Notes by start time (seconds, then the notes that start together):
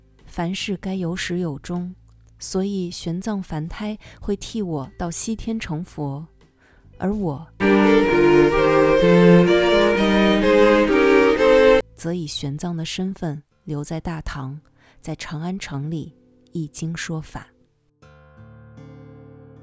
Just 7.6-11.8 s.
7.60 G3 D4 G4 A#4
7.83 A4
8.09 D3 F4 A#4
8.51 D#3 G4 C5
9.00 F3 F4 A4
9.44 A#3 A#4 D5
9.71 G#3
9.94 G3 D#4 D#5
10.40 G#3 G#4 C5
10.87 C#4 G4 A#4
11.36 C4 A4 C5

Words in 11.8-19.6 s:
则以玄奘的身份留在大唐，在长安城里译经说法。